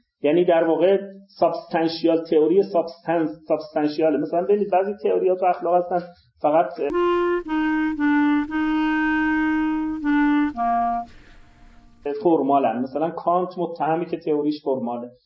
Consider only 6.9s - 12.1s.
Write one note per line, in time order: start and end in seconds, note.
6.90 7.41 F4
7.45 7.95 D#4
7.95 8.46 D4
8.47 10.00 D#4
10.00 10.51 D4
10.53 11.05 A#3